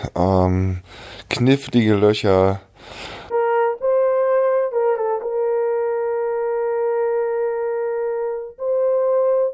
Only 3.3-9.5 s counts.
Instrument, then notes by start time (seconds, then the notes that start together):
horn
3.30 A#4
3.80 C5
4.72 A#4
4.96 A4
5.21 A#4
8.58 C5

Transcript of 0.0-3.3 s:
ähm, knifflige Löcher.